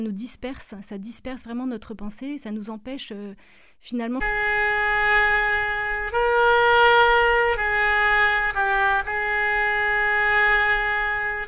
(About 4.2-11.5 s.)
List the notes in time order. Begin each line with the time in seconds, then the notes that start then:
4.20 G#4
6.12 A#4
7.56 G#4
8.54 G4
9.05 G#4